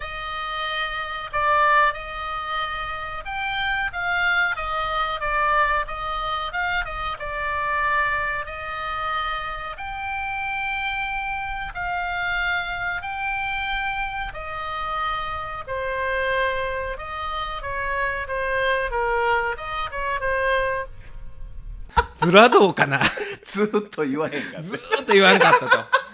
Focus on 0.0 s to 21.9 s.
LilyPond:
\new Staff \with { instrumentName = "oboe" } { \time 4/4 \tempo 4 = 92 dis''2 d''4 dis''4~ | dis''4 g''4 f''4 dis''4 | d''4 dis''4 f''8 dis''8 d''4~ | d''4 dis''2 g''4~ |
g''2 f''2 | g''2 dis''2 | c''2 dis''4 cis''4 | c''4 ais'4 dis''8 cis''8 c''4 | }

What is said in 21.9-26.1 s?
「ズラ道かな」ずーっと言わへんからずーっと言わんかったと。